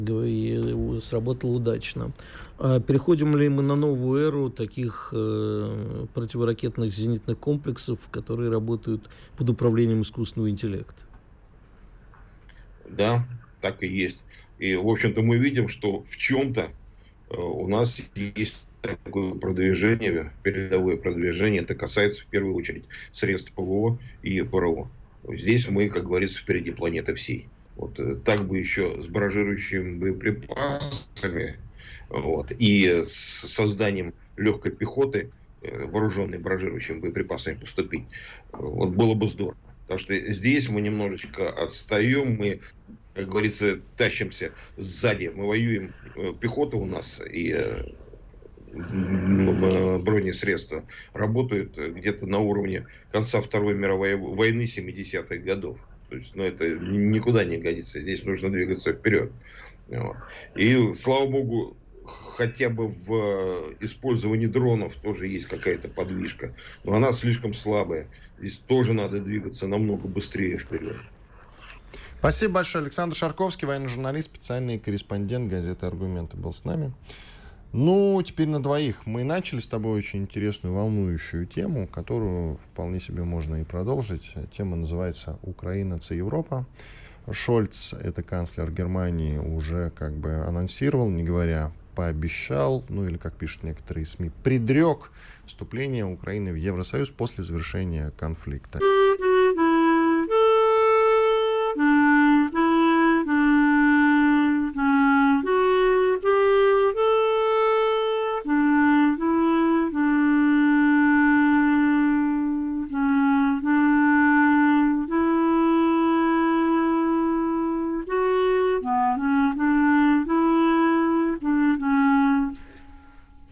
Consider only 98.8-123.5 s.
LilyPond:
\new Staff \with { instrumentName = "clarinet" } { \time 4/4 \tempo 4 = 81 g'8 fis'8 e'4 a'2 | d'4 e'4 d'2 | cis'4 fis'4 g'4 a'4~ | a'4 d'4 e'4 d'4~ |
d'2. cis'4 | d'2 e'2~ | e'2 fis'4 b8 cis'8 | d'4 e'4. d'8 cis'4 | }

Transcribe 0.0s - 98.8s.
и сработал удачно. А переходим ли мы на новую эру таких э, противоракетных зенитных комплексов, которые работают под управлением искусственного интеллекта? Да, так и есть. И, в общем-то, мы видим, что в чем-то э, у нас есть такое продвижение, передовое продвижение. Это касается в первую очередь средств ПВО и ПРО. Здесь мы, как говорится, впереди планеты всей. Вот э, так бы еще с баражирующими боеприпасами вот, и с созданием легкой пехоты, э, вооруженной баражирующими боеприпасами поступить, вот было бы здорово. Потому что здесь мы немножечко отстаем, мы, как говорится, тащимся сзади, мы воюем, э, пехота у нас и бронесредства работают где-то на уровне конца Второй мировой войны 70-х годов. То есть, ну, это никуда не годится. Здесь нужно двигаться вперед. И, слава богу, хотя бы в использовании дронов тоже есть какая-то подвижка. Но она слишком слабая. Здесь тоже надо двигаться намного быстрее вперед. Спасибо большое. Александр Шарковский, военный журналист, специальный корреспондент газеты «Аргументы» был с нами. Ну, теперь на двоих. Мы начали с тобой очень интересную, волнующую тему, которую вполне себе можно и продолжить. Тема называется «Украина, це Европа». Шольц, это канцлер Германии, уже как бы анонсировал, не говоря пообещал, ну или, как пишут некоторые СМИ, предрек вступление Украины в Евросоюз после завершения конфликта.